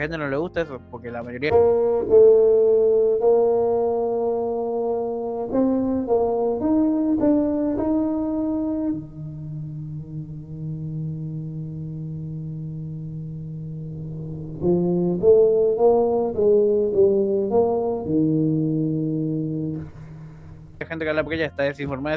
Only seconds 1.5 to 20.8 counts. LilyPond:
\new Staff \with { instrumentName = "tuba" } { \time 4/4 \tempo 4 = 105 ais4 a2 ais4~ | ais2. c'4 | ais4 dis'4 d'4 dis'4~ | dis'4 dis2.~ |
dis1~ | dis2. f4 | a4 ais4 gis4 g4 | ais4 dis2. | }